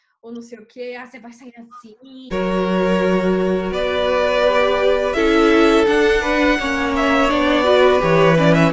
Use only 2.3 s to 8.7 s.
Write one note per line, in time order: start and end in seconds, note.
2.30 3.71 F#3
2.30 4.45 F#4
2.30 3.73 A#4
2.30 3.72 C#5
3.71 5.14 B3
3.71 5.15 B4
3.71 5.13 D5
4.46 5.15 G4
5.13 5.86 C#4
5.13 5.86 E4
5.13 6.21 A4
5.13 5.84 E5
5.86 6.57 D4
5.86 6.59 D4
5.86 6.94 F#5
6.21 6.57 B4
6.59 7.30 A#3
6.59 7.29 C#4
6.59 7.64 C#5
6.96 7.30 E5
7.29 8.02 B3
7.29 7.64 D4
7.29 8.01 D5
7.64 7.98 F#4
7.64 8.71 B4
7.98 8.73 E3
7.98 8.34 G4
7.98 8.37 C#5
8.37 8.72 C#4
8.37 8.54 D5
8.54 8.72 E5